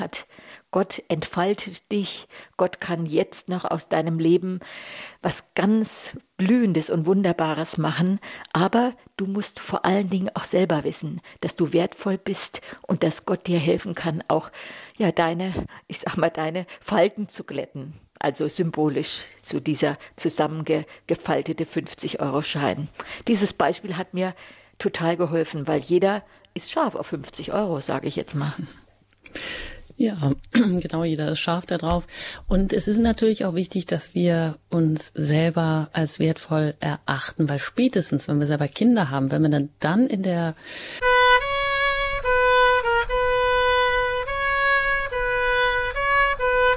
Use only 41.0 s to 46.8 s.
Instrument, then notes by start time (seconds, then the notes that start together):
oboe
41.01 B4
41.39 C#5
42.23 B4
42.83 A#4
43.09 B4
44.26 C#5
45.11 B4
45.94 C#5
46.39 B4